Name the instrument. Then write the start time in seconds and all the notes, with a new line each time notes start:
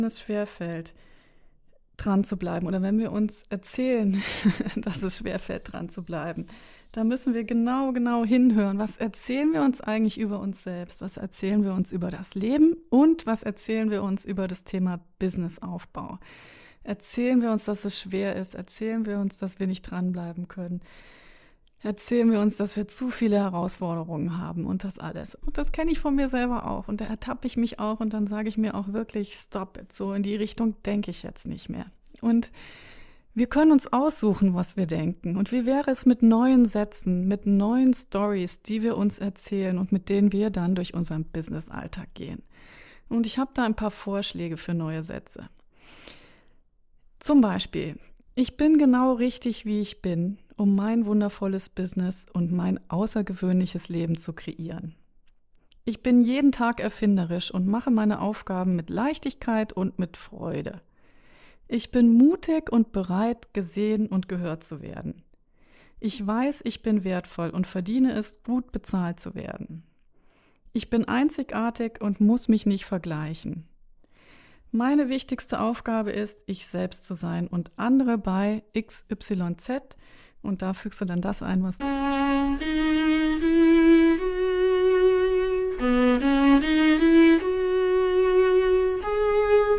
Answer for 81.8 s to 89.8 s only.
viola
81.80 C#4
82.60 D#4
83.41 E4
84.18 F#4
85.79 B3
86.20 C#4
86.61 D#4
86.99 E4
87.40 F#4
89.03 G#4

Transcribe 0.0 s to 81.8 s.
es schwer fällt, dran zu bleiben oder wenn wir uns erzählen, dass es schwerfällt, dran zu bleiben, da müssen wir genau, genau hinhören. Was erzählen wir uns eigentlich über uns selbst? Was erzählen wir uns über das Leben? Und was erzählen wir uns über das Thema Businessaufbau? Erzählen wir uns, dass es schwer ist? Erzählen wir uns, dass wir nicht dranbleiben können? Erzählen wir uns, dass wir zu viele Herausforderungen haben und das alles. Und das kenne ich von mir selber auch. Und da ertappe ich mich auch und dann sage ich mir auch wirklich, stop it. So in die Richtung denke ich jetzt nicht mehr. Und wir können uns aussuchen, was wir denken. Und wie wäre es mit neuen Sätzen, mit neuen Stories, die wir uns erzählen und mit denen wir dann durch unseren Business-Alltag gehen? Und ich habe da ein paar Vorschläge für neue Sätze. Zum Beispiel, ich bin genau richtig, wie ich bin um mein wundervolles Business und mein außergewöhnliches Leben zu kreieren. Ich bin jeden Tag erfinderisch und mache meine Aufgaben mit Leichtigkeit und mit Freude. Ich bin mutig und bereit, gesehen und gehört zu werden. Ich weiß, ich bin wertvoll und verdiene es, gut bezahlt zu werden. Ich bin einzigartig und muss mich nicht vergleichen. Meine wichtigste Aufgabe ist, ich selbst zu sein und andere bei XYZ und da fügst du dann das ein, was